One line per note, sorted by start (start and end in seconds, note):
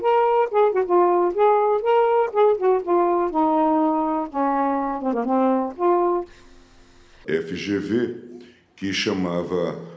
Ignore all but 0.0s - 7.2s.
0.00 0.49 A#4
0.50 0.72 G#4
0.72 0.84 F#4
0.85 1.33 F4
1.34 1.81 G#4
1.81 2.30 A#4
2.32 2.57 G#4
2.57 2.81 F#4
2.82 3.30 F4
3.30 4.28 D#4
4.29 5.02 C#4
5.02 5.13 C4
5.13 5.24 A#3
5.24 5.73 C4
5.76 6.25 F4